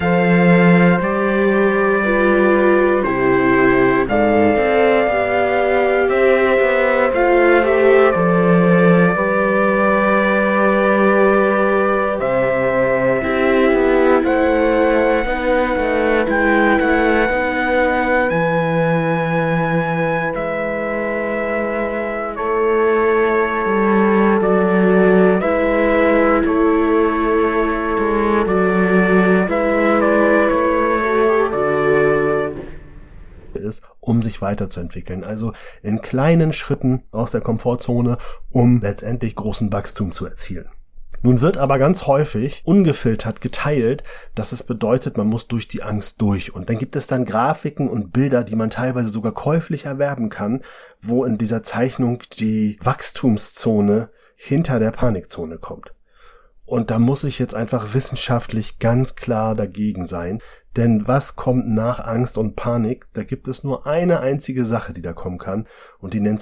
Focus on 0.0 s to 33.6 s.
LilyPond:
<<
  \new Staff \with { instrumentName = "trumpet" } { \time 4/4 \tempo 4 = 59 f''4 d''2 c''4 | f''2 e''4 f''8 e''8 | d''1 | e''2 fis''2 |
g''8 fis''4. gis''2 | e''2 cis''2 | d''4 e''4 cis''2 | d''4 e''8 d''8 cis''4 d''4 | }
  \new Staff \with { instrumentName = "horn" } { \time 4/4 c''2 b'4 g'4 | d''2 c''2~ | c''4 b'2. | c''4 g'4 c''4 b'4~ |
b'1~ | b'2 a'2~ | a'4 b'4 a'2~ | a'4 b'4. a'4. | }
  \new Staff \with { instrumentName = "viola" } { \time 4/4 a'4 g'4 f'4 e'4 | a'4 g'2 f'8 g'8 | a'4 g'2.~ | g'4 e'2 dis'4 |
e'4 dis'4 e'2~ | e'1 | fis'4 e'2. | fis'4 e'4. fis'16 g'16 fis'4 | }
  \new Staff \with { instrumentName = "cello" } { \time 4/4 f4 g2 c4 | gis,8 c'8 b4 c'8 b8 a4 | f4 g2. | c4 c'8 b8 a4 b8 a8 |
gis8 a8 b4 e2 | gis2 a4~ a16 g8. | fis4 gis4 a4. gis8 | fis4 gis4 a4 d4 | }
>>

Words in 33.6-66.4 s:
ist, um sich weiterzuentwickeln. Also in kleinen Schritten aus der Komfortzone, um letztendlich großen Wachstum zu erzielen. Nun wird aber ganz häufig ungefiltert geteilt, dass es bedeutet, man muss durch die Angst durch. Und dann gibt es dann Grafiken und Bilder, die man teilweise sogar käuflich erwerben kann, wo in dieser Zeichnung die Wachstumszone hinter der Panikzone kommt. Und da muss ich jetzt einfach wissenschaftlich ganz klar dagegen sein. Denn was kommt nach Angst und Panik? Da gibt es nur eine einzige Sache, die da kommen kann. Und die nennt